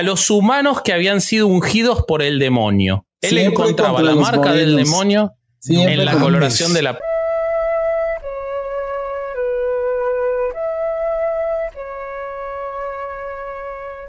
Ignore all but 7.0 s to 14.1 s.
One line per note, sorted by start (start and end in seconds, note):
7.00 8.18 E5
8.21 9.34 C#5
9.34 10.52 B4
10.53 11.71 E5
11.74 14.08 C#5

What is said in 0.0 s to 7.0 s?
los humanos que habían sido ungidos por el demonio. Él encontraba la marca del demonio en la coloración de la